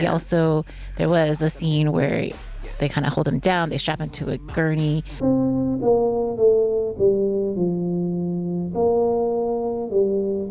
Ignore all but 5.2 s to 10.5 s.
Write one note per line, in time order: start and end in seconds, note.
5.20 5.79 C4
5.81 6.37 A#3
6.37 6.95 A3
6.98 7.55 G3
7.55 8.73 F3
8.74 9.90 A#3
9.90 10.49 G3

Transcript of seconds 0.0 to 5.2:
he also there was a scene where they kind of hold him down they strap him to a gurney